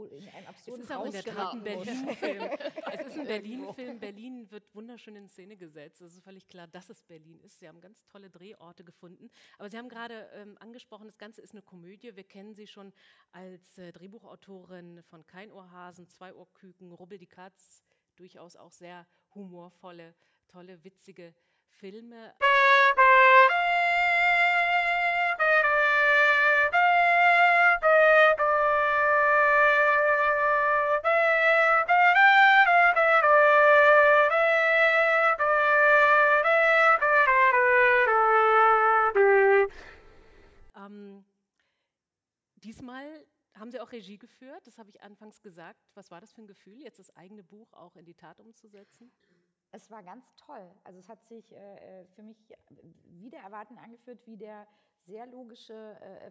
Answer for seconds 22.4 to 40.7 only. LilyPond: \new Staff \with { instrumentName = "trumpet" } { \time 4/4 \tempo 4 = 111 cis''4 c''4 f''2~ | f''4. dis''8 d''2 | f''2 dis''4 d''4~ | d''1 |
e''4. f''8 g''4 f''8 e''8 | d''2 e''2 | d''2 e''4 d''8 c''8 | b'4 a'2 g'4 | }